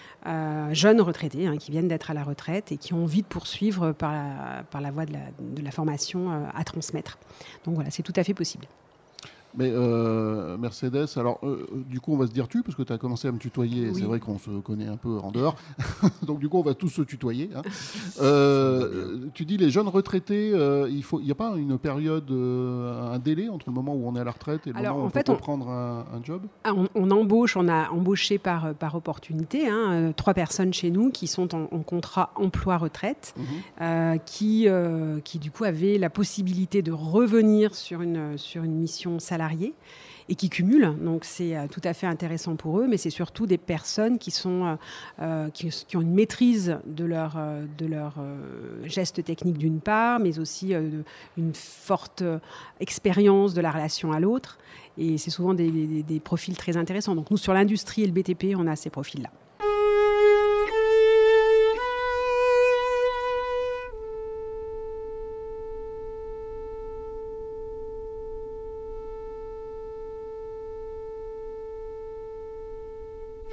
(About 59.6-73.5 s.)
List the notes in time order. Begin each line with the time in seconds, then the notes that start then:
59.60 G#4
60.69 A4
61.76 B4
63.91 A4